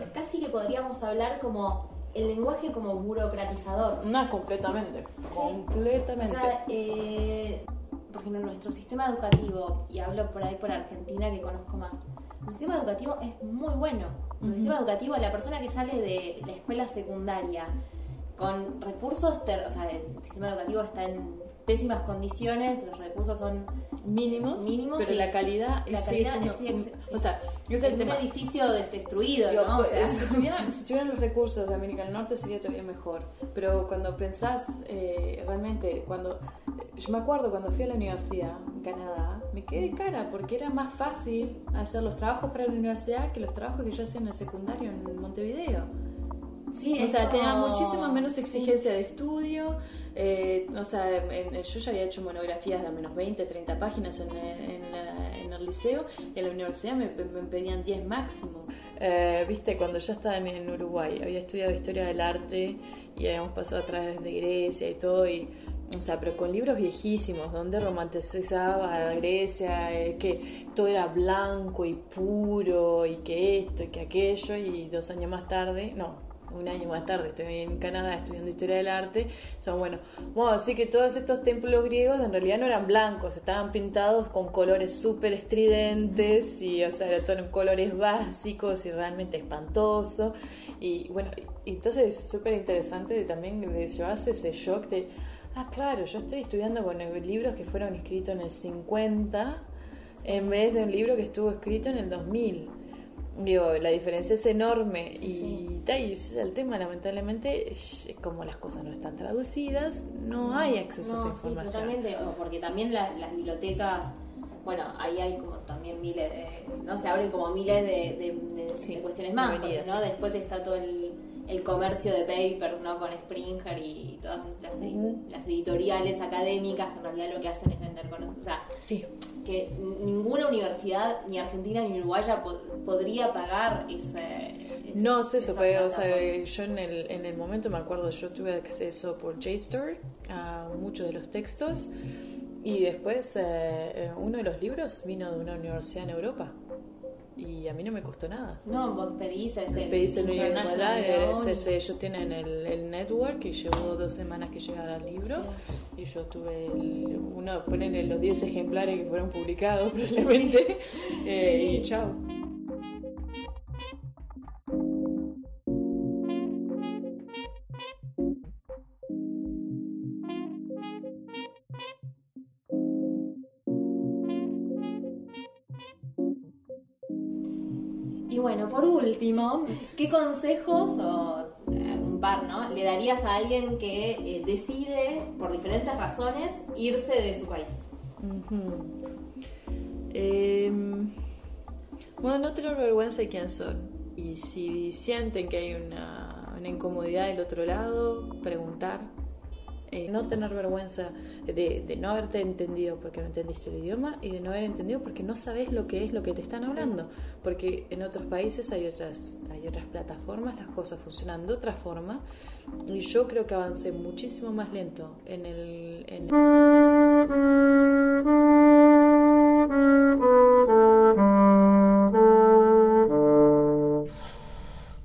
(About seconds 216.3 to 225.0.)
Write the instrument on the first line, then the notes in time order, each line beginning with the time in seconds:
bassoon
216.30 D4
217.27 C#4
218.24 D4
219.68 C#4
220.19 B3
220.65 A3
221.15 G3
222.11 A3
223.07 D3